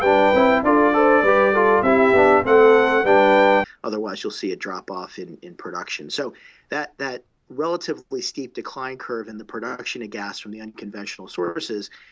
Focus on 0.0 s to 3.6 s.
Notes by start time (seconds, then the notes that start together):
0.00 G3 D4 B4 G5
0.34 C4 E4
0.62 D4 F4 A4 D5
0.93 A4 C5
1.22 G3 G4 B4
1.52 F4 A4
1.82 C4 E4 G4 E5
2.12 B3 D4
2.43 A3 C4 A4 F#5
3.03 G3 D4 B4 G5